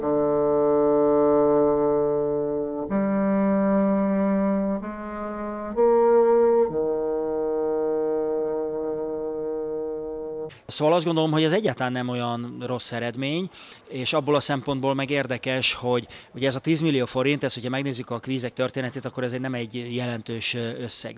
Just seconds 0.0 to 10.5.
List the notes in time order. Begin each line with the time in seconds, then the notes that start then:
0.00 D3
2.89 G3
4.81 G#3
5.74 A#3
6.68 D#3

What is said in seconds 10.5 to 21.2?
Szóval azt gondolom, hogy ez egyáltalán nem olyan rossz eredmény, és abból a szempontból meg érdekes, hogy ugye ez a 10 millió forint, ez, hogyha megnézzük a kvízek történetét, akkor ez egy nem egy jelentős összeg.